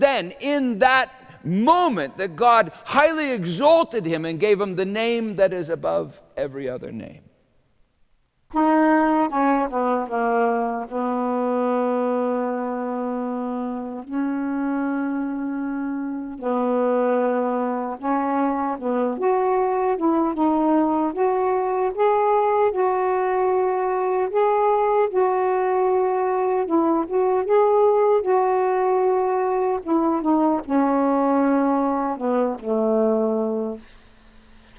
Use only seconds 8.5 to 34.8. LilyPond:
\new Staff \with { instrumentName = "saxophone" } { \time 4/4 \tempo 4 = 76 dis'4 cis'8 b8 ais4 b4~ | b2. cis'4~ | cis'2 b2 | cis'4 b8 fis'4 e'8 dis'4 |
fis'4 gis'4 fis'2 | gis'4 fis'2 e'8 fis'8 | gis'4 fis'2 e'8 dis'8 | cis'2 b8 a4. | }